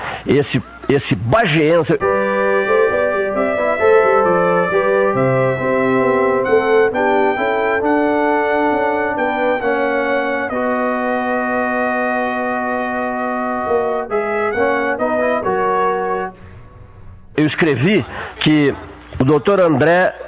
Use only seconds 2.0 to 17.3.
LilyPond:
<<
  \new Staff \with { instrumentName = "trumpet" } { \time 4/4 \tempo 4 = 134 d''2. e''4~ | e''4 d''2 e''4~ | e''2 fis''4 g''4~ | g''4 fis''2. |
g''4 fis''2 dis''4~ | dis''1~ | dis''2. e''4 | fis''4 dis''4 cis''2 | }
  \new Staff \with { instrumentName = "horn" } { \time 4/4 b'4. c''8 d''2 | c''2 b'4 c''4 | g'2 a'4 g'4 | a'1 |
b'4 cis''2 b'4~ | b'1~ | b'1 | cis''4 b'4 ais'2 | }
  \new Staff \with { instrumentName = "trombone" } { \time 4/4 g'2.~ g'8 e'8 | a'2 g'2 | c'2. d'4 | e'4 d'2.~ |
d'4 cis'2 fis'4~ | fis'1~ | fis'2. gis'4 | cis'4 dis'8 e'8 fis'2 | }
  \new Staff \with { instrumentName = "tuba" } { \time 4/4 g4. a8 b8 g8 c'8 b8 | a8 g8 f4 g4 c4 | c'4 b4 a4 b4 | cis'4 d'2 cis'4 |
b4 ais2 b4~ | b1~ | b2 ais4 gis4 | ais4 b4 fis2 | }
>>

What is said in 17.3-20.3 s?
Eu escrevi que o doutor André